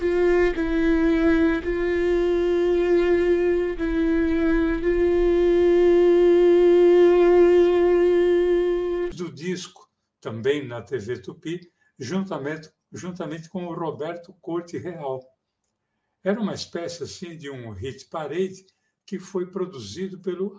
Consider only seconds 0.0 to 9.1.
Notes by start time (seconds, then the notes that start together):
0.00 F4
0.55 E4
1.63 F4
3.77 E4
4.82 F4